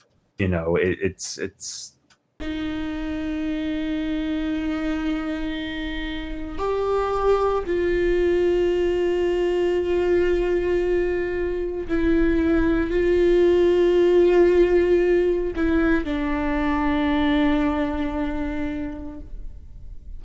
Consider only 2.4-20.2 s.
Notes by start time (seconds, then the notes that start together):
2.40 D#4
6.58 G4
7.66 F4
11.88 E4
12.90 F4
15.56 E4
16.04 D4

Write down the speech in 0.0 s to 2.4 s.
you know, it, it's it's